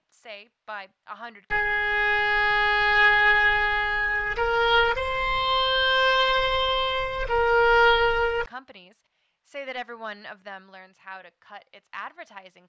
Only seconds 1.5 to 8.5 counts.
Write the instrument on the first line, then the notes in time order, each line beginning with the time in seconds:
oboe
1.50 G#4
4.36 A#4
4.96 C5
7.28 A#4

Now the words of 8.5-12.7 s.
companies, say that every one of them learns how to cut its advertising